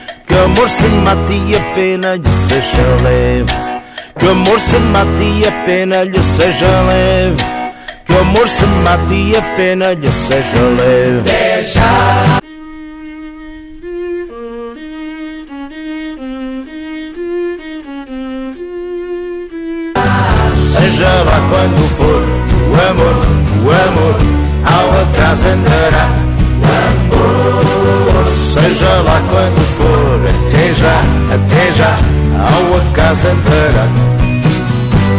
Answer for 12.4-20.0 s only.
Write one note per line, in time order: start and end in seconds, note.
12.42 13.82 D#4
13.82 14.29 F4
14.29 14.75 A#3
14.75 15.46 D#4
15.48 15.70 C#4
15.70 16.17 D#4
16.17 16.64 C4
16.66 17.13 D#4
17.15 17.58 F4
17.58 17.82 D#4
17.84 18.06 C#4
18.06 18.54 C4
18.55 19.49 F4
19.50 19.95 E4